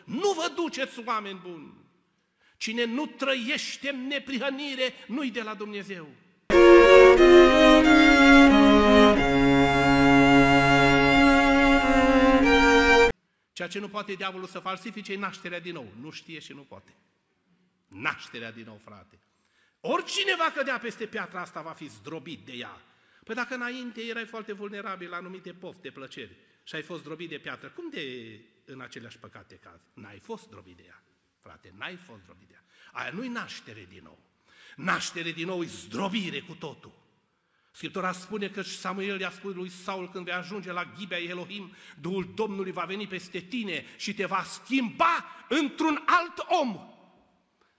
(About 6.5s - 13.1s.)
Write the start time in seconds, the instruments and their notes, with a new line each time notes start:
6.50 cello A#3, viola F4, violin A#4 C#5
6.85 viola F#4
7.16 cello C4, viola F4, violin G#4 D#5
7.52 viola D#4
7.83 cello C#4, violin F5
8.16 viola C#4
8.49 cello G#3, violin D#5
8.85 viola C4
9.12 viola C#4, violin F5
9.18 cello C#3
11.16 cello C#4
11.81 cello C4
12.43 cello A#3, violin A#4 G5